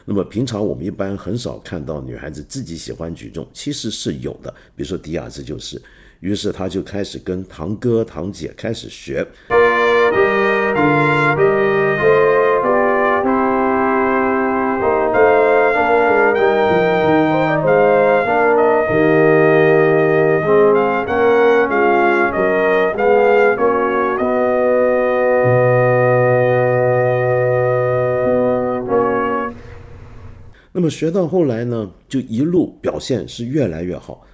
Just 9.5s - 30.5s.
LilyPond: <<
  \new Staff \with { instrumentName = "trumpet" } { \time 4/4 \tempo 4 = 96 d''4 dis''4 f''4 dis''4~ | dis''4 d''4 c''2~ | c''4 f''2 g''4~ | g''4 f''4. dis''4.~ |
dis''2 f''8 fis''4 f''8~ | f''8 dis''4 f''4 cis''4 dis''8~ | dis''1~ | dis''2. cis''4 | }
  \new Staff \with { instrumentName = "horn" } { \time 4/4 ais'1 | c''4 g'2.~ | g'4 c''4 ais'2~ | ais'8 c''16 d''16 c''4 ais'4 g'4~ |
g'4. gis'4 ais'4 f'8~ | f'8 ais'4 gis'4 fis'4.~ | fis'1~ | fis'1 | }
  \new Staff \with { instrumentName = "trombone" } { \time 4/4 f'4 g'4 f'4 g'4 | f'2 e'2~ | e'8 dis'4. d'4 dis'4~ | dis'2 d'4 ais4~ |
ais4. c'4 cis'4.~ | cis'4. b4 cis'4 b8~ | b1~ | b2. cis'4 | }
  \new Staff \with { instrumentName = "tuba" } { \time 4/4 ais4 g4 d4 g4 | a4 b4 c'2~ | c'8 ais8 a4 ais8 gis8 g8 f8 | dis4 gis4 ais4 dis4~ |
dis4. gis4 ais4 gis8~ | gis8 fis4 gis4 ais4 b8~ | b4. b,2~ b,8~ | b,2 b4 ais4 | }
>>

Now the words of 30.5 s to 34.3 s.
那么学到后来呢，就一路表现是越来越好。